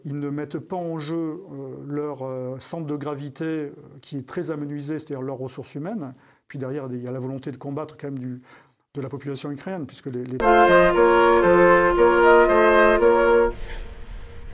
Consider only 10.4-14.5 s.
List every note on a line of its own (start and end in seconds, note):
10.40 10.66 A3
10.40 13.53 F4
10.40 10.92 C5
10.40 10.67 F5
10.67 10.93 F3
10.67 10.93 D#5
10.93 11.43 A#3
10.93 11.41 A#4
10.93 11.42 C#5
11.41 11.95 F3
11.41 11.92 A4
11.41 11.93 C5
11.96 12.48 A#3
11.96 12.48 A#4
11.96 12.22 C#5
12.23 13.00 D#5
12.48 12.98 A3
12.48 12.99 C5
12.98 13.50 A#3
12.98 13.51 A#4
12.98 13.52 C#5